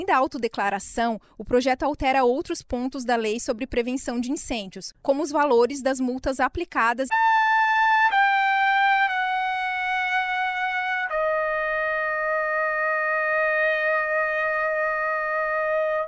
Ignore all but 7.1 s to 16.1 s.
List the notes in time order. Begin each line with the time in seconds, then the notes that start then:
7.10 A5
8.11 G5
9.09 F#5
11.10 D#5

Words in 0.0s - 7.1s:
da autodeclaração, o projeto altera outros pontos da lei sobre prevenção de incêndios, como os valores das multas aplicadas